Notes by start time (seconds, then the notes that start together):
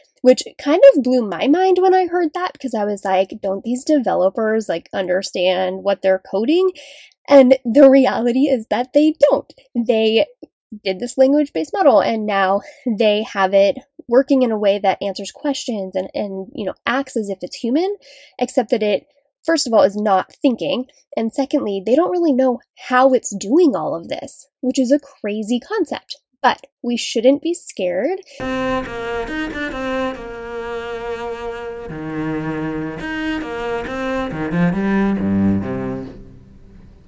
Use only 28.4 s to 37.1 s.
28.40 C4
28.86 A#3
29.27 D#4
29.53 D4
29.71 C4
30.14 A#3
31.89 D#3
32.99 D#4
33.41 A#3
33.87 C4
34.31 D#3
34.52 F3
34.72 G3
35.19 G2
35.61 C3